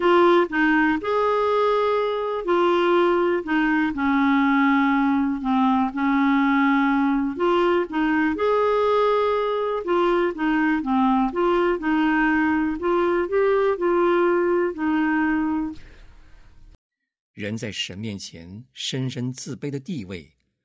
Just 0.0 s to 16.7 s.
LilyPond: \new Staff \with { instrumentName = "clarinet" } { \time 4/4 \tempo 4 = 122 f'4 dis'4 gis'2~ | gis'4 f'2 dis'4 | cis'2. c'4 | cis'2. f'4 |
dis'4 gis'2. | f'4 dis'4 c'4 f'4 | dis'2 f'4 g'4 | f'2 dis'2 | }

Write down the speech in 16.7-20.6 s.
人在神面前深深自卑的地位，